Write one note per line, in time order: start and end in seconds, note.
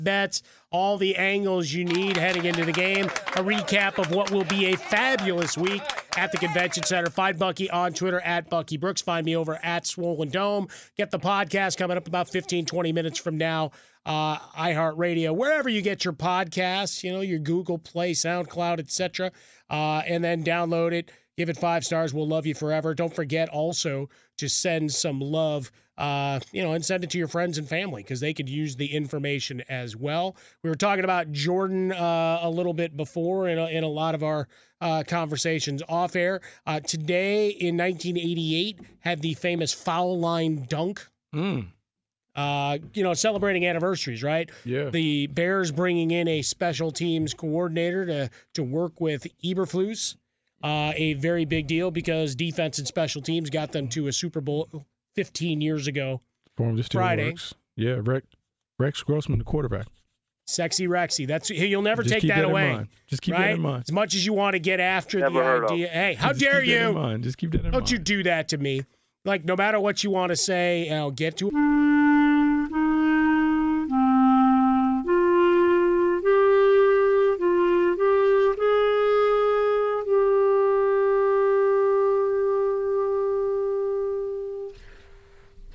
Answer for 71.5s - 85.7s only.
71.50 72.68 D4
72.69 73.87 D#4
73.87 75.04 C4
75.04 76.22 F4
76.22 77.38 G4
77.38 77.96 F4
77.96 78.55 G4
78.56 80.03 G#4
80.03 84.74 G4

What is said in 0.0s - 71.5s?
bets, all the angles you need heading into the game. A recap of what will be a fabulous week at the convention center. Find Bucky on Twitter at Bucky Brooks. Find me over at Swollen Dome. Get the podcast coming up about 15, 20 minutes from now. Uh, iHeartRadio, wherever you get your podcasts, you know, your Google Play, SoundCloud, etc. Uh, and then download it. Give it five stars. We'll love you forever. Don't forget also to send some love, uh, you know, and send it to your friends and family because they could use the information as well. We were talking about Jordan uh, a little bit before in a, in a lot of our uh, conversations off air. Uh, today in 1988 had the famous foul line dunk. Uh, you know, celebrating anniversaries, right? Yeah. The Bears bringing in a special teams coordinator to to work with Eberflus. Uh, a very big deal because defense and special teams got them to a Super Bowl 15 years ago. Form just still Friday. works. Yeah, Rex, Rex Grossman, the quarterback. Sexy Rexy. That's you'll never Just take that, that away. mind. Just keep that in mind. As much as you want to get after Never the heard of. idea. Hey, how Just dare keep that in you? mind. Just keep that in Don't mind. you do that to me. Like no matter what you want to say, you know, get to